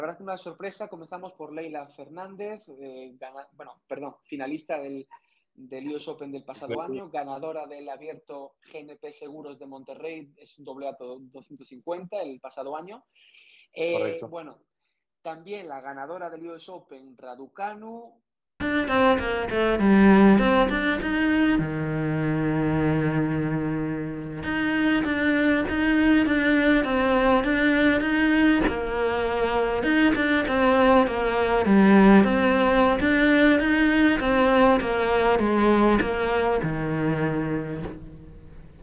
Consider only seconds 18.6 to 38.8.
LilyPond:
\new Staff \with { instrumentName = "cello" } { \time 4/4 \tempo 4 = 100 d'8 c'8 ais8 a8 g4 c'8 d'8 | dis'4 dis2.~ | dis4.~ dis16 dis'4 d'4 dis'16~ | dis'8. d'4 c'4 d'4 dis'16~ |
dis'8. ais2 dis'8 d'8 c'16~ | c'8. ais4 g4 c'4~ c'16 | d'4 dis'4 c'4 ais4 | gis4 ais4 dis2 | }